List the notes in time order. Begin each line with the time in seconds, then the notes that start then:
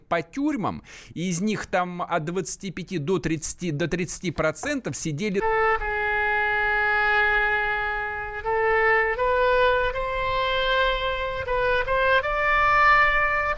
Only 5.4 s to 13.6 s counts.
5.40 A4
5.80 G#4
8.43 A4
9.17 B4
9.93 C5
11.46 B4
11.86 C5
12.22 D5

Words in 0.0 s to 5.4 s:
по тюрьмам, и из них там от 25 до 30, до 30 процентов сидели